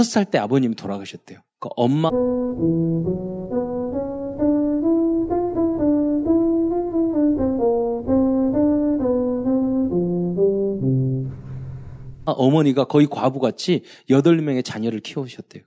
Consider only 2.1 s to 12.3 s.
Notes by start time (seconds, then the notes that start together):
2.10 B3
2.58 E3
3.04 F#3
3.50 B3
3.92 C#4
4.38 D4
4.81 E4
5.30 F4
5.54 E4
5.78 D4
6.25 E4
6.70 F4
6.91 E4
7.13 D4
7.37 C4
7.58 A#3
8.06 C4
8.53 D4
8.99 B3
9.44 C4
9.90 F3
10.36 G3
10.80 C3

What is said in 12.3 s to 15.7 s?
어머니가 거의 과부같이 여덟 명의 자녀를 키우셨대요.